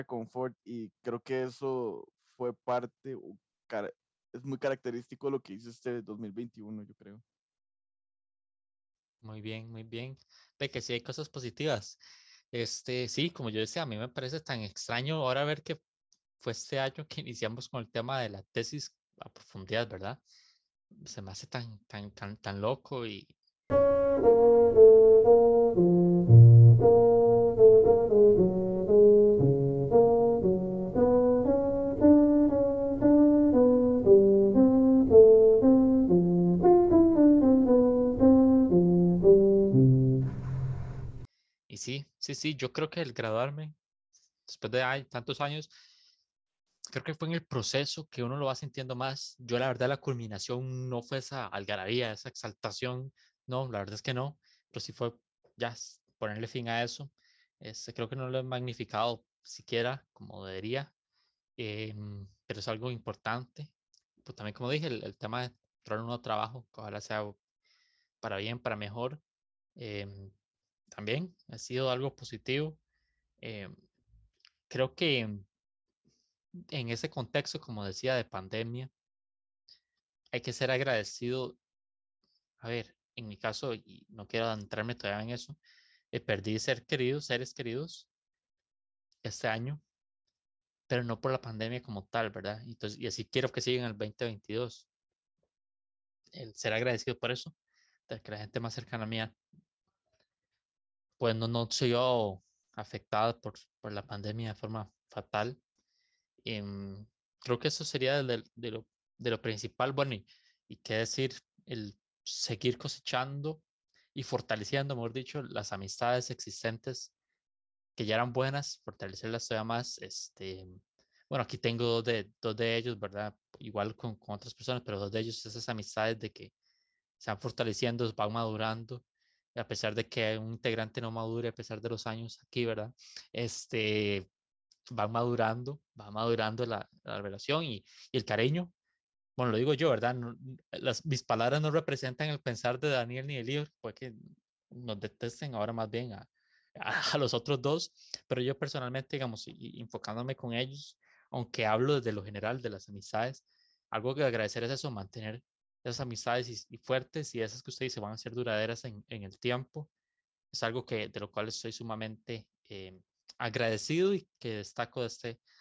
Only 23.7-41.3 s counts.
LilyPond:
\new Staff \with { instrumentName = "tuba" } { \time 4/4 \tempo 4 = 116 cis'4 ais4 a4 ais4 | f4 ais,4 ais4. a8 | ais8 gis8 fis4 gis4 cis4 | ais4 fis4 b4 cis'4 |
d'4 cis'4 d'4 b4 | g4 c'4 a4 c'4 | f4 f'8 e'8 d'8 c'8 b4 | c'4 f4 g4 c4 | }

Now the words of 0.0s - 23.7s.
de confort, y creo que eso fue parte, es muy característico lo que hizo este 2021, yo creo. Muy bien, muy bien. Ve que sí hay cosas positivas. Este, sí, como yo decía, a mí me parece tan extraño ahora ver que fue este año que iniciamos con el tema de la tesis a profundidad, ¿verdad? Se me hace tan, tan, tan, tan loco y,